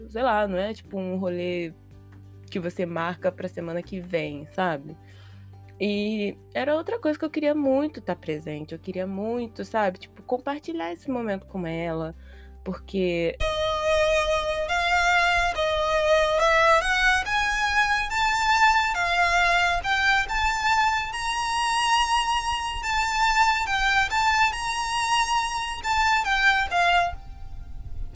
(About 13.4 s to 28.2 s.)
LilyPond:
\new Staff \with { instrumentName = "violin" } { \time 4/4 \tempo 4 = 140 dis''2. f''4~ | f''4 dis''2 e''4 | fis''4 gis''2 a''4~ | a''4 f''2 g''4 |
a''2 ais''2~ | ais''2 a''2 | g''4 a''4 ais''2~ | ais''4 a''4 g''4 f''4 | }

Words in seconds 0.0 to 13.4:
Sei lá, não é tipo um rolê que você marca pra semana que vem, sabe? E era outra coisa que eu queria muito estar tá presente. Eu queria muito, sabe? Tipo, compartilhar esse momento com ela. Porque